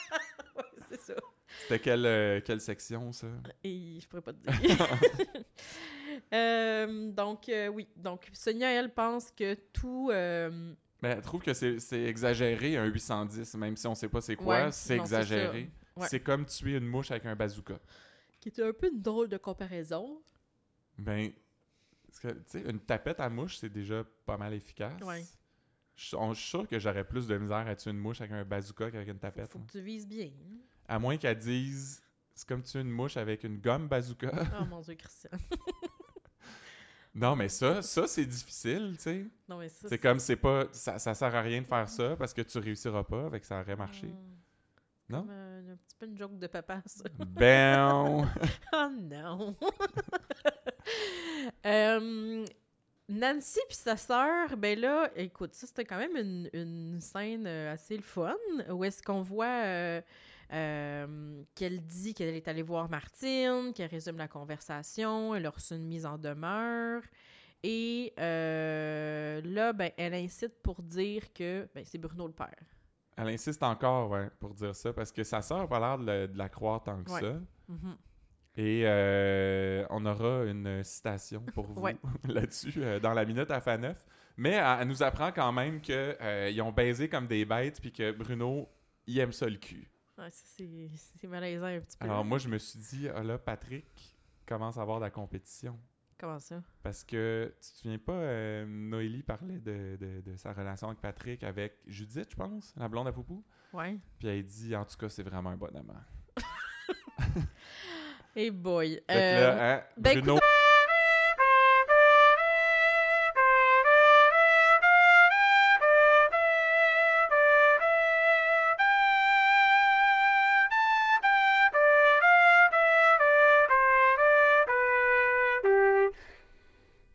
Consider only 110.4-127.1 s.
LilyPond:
\new Staff \with { instrumentName = "trumpet" } { \time 4/4 \tempo 4 = 122 d''4 e''4 c''4 d''4 | e''2 c''4 d''4 | e''4 f''4 g''4 d''4 | e''2 d''4 e''4~ |
e''4 g''2.~ | g''4 a''4 g''4 d''4 | f''4 e''4 d''4 c''4 | d''4 b'2 g'4 | }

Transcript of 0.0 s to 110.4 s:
C'était quelle, euh, quelle section, ça? Et je pourrais pas te dire. Euh, donc, euh, oui. Donc, Sonia, elle pense que tout. Ben, elle trouve que c'est exagéré, un 810, même si on sait pas c'est quoi, Ouais, c'est exagéré. Ouais. C'est comme tuer une mouche avec un bazooka. qui était un peu une drôle de comparaison. Ben, que, tu sais, une tapette à mouche, c'est déjà pas mal efficace. Ouais. Je on- je suis sûr que j'aurais plus de misère à tuer une mouche avec un bazooka qu'avec une Faut, tapette. faut moi. que tu vises bien. À moins qu'elle dise, c'est comme tuer une mouche avec une gomme bazooka. Oh mon Dieu, Christian. non, mais ça, ça c'est difficile, tu sais. Non, mais ça. C'est comme, c'est pas, ça, ça sert à rien de faire ça parce que tu réussiras pas, avec ça aurait marché. Hmm. Non? Comme, euh, un petit peu une joke de papa, ça. Ben, Oh non! Euh, Nancy puis sa sœur, ben là, écoute, ça c'était quand même une, une scène euh, assez le fun, où est-ce qu'on voit euh, euh, qu'elle dit qu'elle est allée voir Martine, qu'elle résume la conversation, elle a reçu une mise en demeure, et euh, là, ben, elle incite pour dire que ben, c'est Bruno le père. elle insiste encore, ouais, pour dire ça, parce que sa sœur a pas l'air de, la- de la croire tant que Ouais. ça. Mhm. Et euh, on aura une citation pour vous Ouais. là-dessus euh, dans la minute à F9. Mais elle, elle nous apprend quand même qu'ils ont baisé comme des bêtes puis que Bruno, il aime ça le cul. C'est malaisant un petit peu. Alors moi, je me suis dit, ah là, Patrick commence à avoir de la compétition. Comment ça? Parce que tu te souviens pas, euh, Noélie parlait de, de- de sa relation avec Patrick avec Judith, je pense, la blonde à Poupou? Ouais. Puis elle dit, en tout cas, c'est vraiment un bon amant. Hey boy. Euh, là, hein, ben,